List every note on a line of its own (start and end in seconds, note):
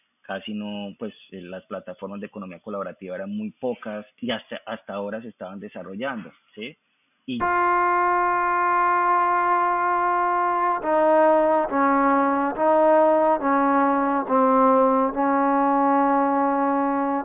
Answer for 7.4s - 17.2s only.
7.40 10.81 F4
10.82 11.68 D#4
11.69 12.55 C#4
12.55 13.40 D#4
13.40 14.25 C#4
14.28 15.13 C4
15.13 17.25 C#4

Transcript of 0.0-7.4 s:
casi no, pues eh, las plataformas de economía colaborativa eran muy pocas y hasta, hasta ahora se estaban desarrollando, ¿sí? Y